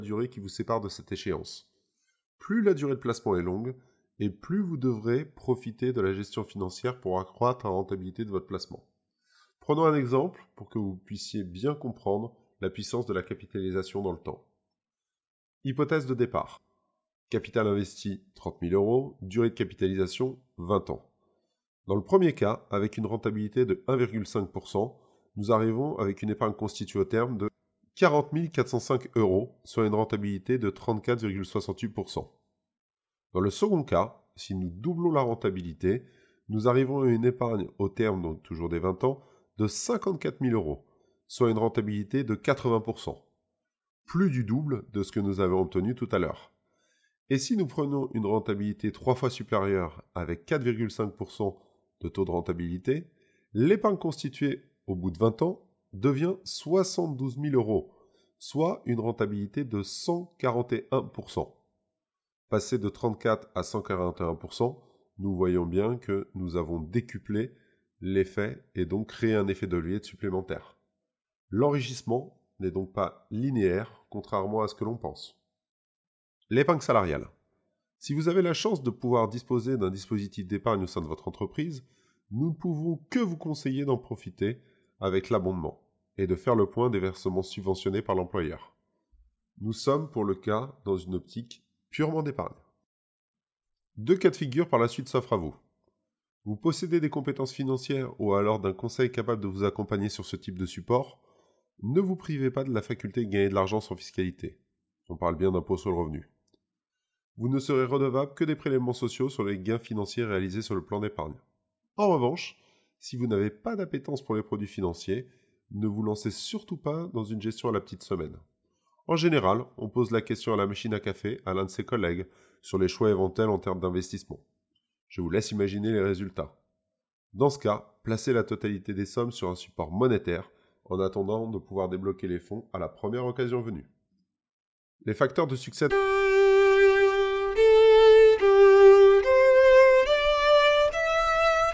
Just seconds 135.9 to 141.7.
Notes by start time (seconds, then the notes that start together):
135.90 G4
137.55 A4
138.40 G4
139.23 C5
140.06 D5
140.92 E5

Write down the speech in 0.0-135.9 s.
durée qui vous sépare de cette échéance. Plus la durée de placement est longue, et plus vous devrez profiter de la gestion financière pour accroître la rentabilité de votre placement. Prenons un exemple pour que vous puissiez bien comprendre la puissance de la capitalisation dans le temps. Hypothèse de départ. Capital investi 30 000 euros, durée de capitalisation 20 ans. Dans le premier cas, avec une rentabilité de 1,5%, nous arrivons avec une épargne constituée au terme de 40 405 euros, soit une rentabilité de 34,68%. Dans le second cas, si nous doublons la rentabilité, nous arrivons à une épargne au terme, donc toujours des 20 ans, de 54 000 euros, soit une rentabilité de 80%. Plus du double de ce que nous avons obtenu tout à l'heure. Et si nous prenons une rentabilité trois fois supérieure avec 4,5% de taux de rentabilité, l'épargne constituée au bout de 20 ans devient 72 000 euros, soit une rentabilité de 141%. Passé de 34 à 141%, nous voyons bien que nous avons décuplé l'effet et donc créé un effet de levier supplémentaire. L'enrichissement n'est donc pas linéaire, contrairement à ce que l'on pense. L'épargne salariale. Si vous avez la chance de pouvoir disposer d'un dispositif d'épargne au sein de votre entreprise, nous ne pouvons que vous conseiller d'en profiter avec l'abondement et de faire le point des versements subventionnés par l'employeur. Nous sommes pour le cas dans une optique purement d'épargne. Deux cas de figure par la suite s'offrent à vous. Vous possédez des compétences financières ou alors d'un conseil capable de vous accompagner sur ce type de support, ne vous privez pas de la faculté de gagner de l'argent sans fiscalité. On parle bien d'impôt sur le revenu vous ne serez redevable que des prélèvements sociaux sur les gains financiers réalisés sur le plan d'épargne. En revanche, si vous n'avez pas d'appétence pour les produits financiers, ne vous lancez surtout pas dans une gestion à la petite semaine. En général, on pose la question à la machine à café à l'un de ses collègues sur les choix éventuels en termes d'investissement. Je vous laisse imaginer les résultats. Dans ce cas, placez la totalité des sommes sur un support monétaire en attendant de pouvoir débloquer les fonds à la première occasion venue. Les facteurs de succès